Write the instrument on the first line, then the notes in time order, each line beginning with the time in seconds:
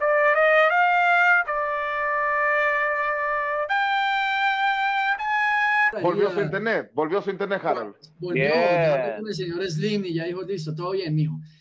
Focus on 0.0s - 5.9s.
trumpet
0.00 D5
0.34 D#5
0.70 F5
1.46 D5
3.69 G5
5.18 G#5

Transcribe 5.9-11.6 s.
la Volvió su internet, volvió su internet, Harold. Volvió, yeah. con el señor Slim y ya dijo, listo, todo bien, mijo.